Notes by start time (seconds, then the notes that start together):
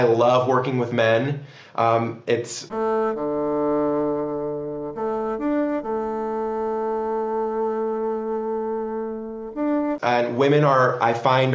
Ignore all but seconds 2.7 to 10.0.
2.70 A3
3.14 D3
4.94 A3
5.38 D4
5.82 A3
9.54 D4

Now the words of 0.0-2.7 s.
love working with men. Um, it's